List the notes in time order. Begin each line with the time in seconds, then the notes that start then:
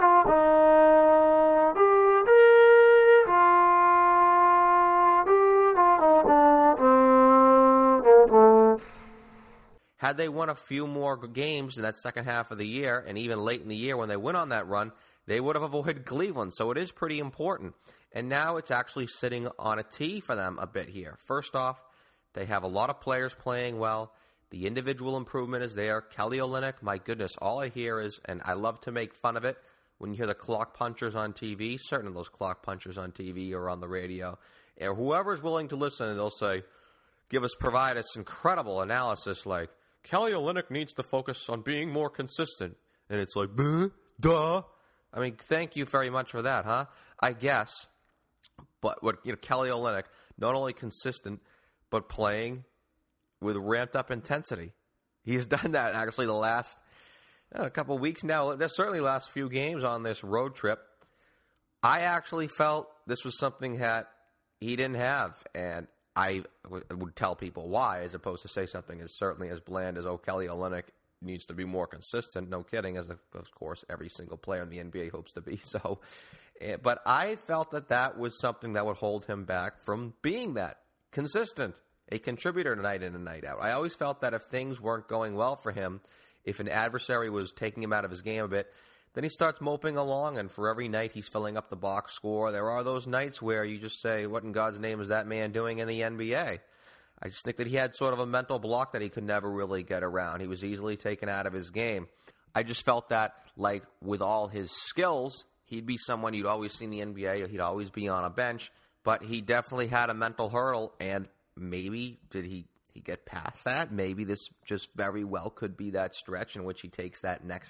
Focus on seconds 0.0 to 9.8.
0.00 F4
0.27 D#4
1.75 G4
2.26 A#4
3.26 F4
5.26 G4
5.75 F4
5.99 D#4
6.26 D4
6.77 C4
8.03 A#3
8.28 A3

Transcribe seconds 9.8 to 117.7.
had they won a few more games in that second half of the year, and even late in the year when they went on that run, they would have avoided Cleveland. So it is pretty important. And now it's actually sitting on a tee for them a bit here. First off, they have a lot of players playing well. The individual improvement is there. Kelly Olynyk, my goodness, all I hear is, and I love to make fun of it when you hear the clock punchers on TV. Certain of those clock punchers on TV or on the radio, and whoever's willing to listen, they'll say, give us provide us incredible analysis like Kelly Olynyk needs to focus on being more consistent, and it's like, duh. I mean, thank you very much for that, huh? I guess. But what you know, Kelly Olynyk, not only consistent, but playing with ramped up intensity. He's done that actually the last a couple weeks now. There's certainly last few games on this road trip. I actually felt this was something that he didn't have, and I w- would tell people why, as opposed to say something as certainly as bland as, "Oh, Kelly Olynyk needs to be more consistent." No kidding, as of course every single player in the NBA hopes to be. So, eh, but I felt that that was something that would hold him back from being that consistent, a contributor night in and night out. I always felt that if things weren't going well for him, if an adversary was taking him out of his game a bit, then he starts moping along, and for every night he's filling up the box score. There are those nights where you just say, What in God's name is that man doing in the NBA? I just think that he had sort of a mental block that he could never really get around. He was easily taken out of his game. I just felt that, like, with all his skills, he'd be someone you'd always see in the NBA. He'd always be on a bench, but he definitely had a mental hurdle, and maybe did he he get past that? Maybe this just very well could be that stretch in which he takes that next